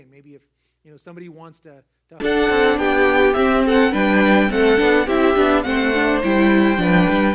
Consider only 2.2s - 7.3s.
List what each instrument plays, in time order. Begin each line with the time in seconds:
2.20 viola D4, cello D4, violin A4 F#5
2.49 cello C4
2.77 cello B3, violin G4 G5
3.33 viola C4, cello C4, violin E5
3.65 violin A4 F#5
3.91 cello G3, viola D4, violin B4 G5
4.50 cello A3, viola C4, violin A4 F#5
4.77 cello B3, viola D4
5.05 cello C4, viola E4, violin G4 E5
5.35 cello B3, viola D4
5.62 cello A3, viola C4, violin C5 F#5
5.94 viola D4
6.23 cello G3, viola E4, violin G5
6.76 cello F3, viola D4, violin B4
7.09 cello G3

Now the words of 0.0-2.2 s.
and maybe if you know somebody wants to, to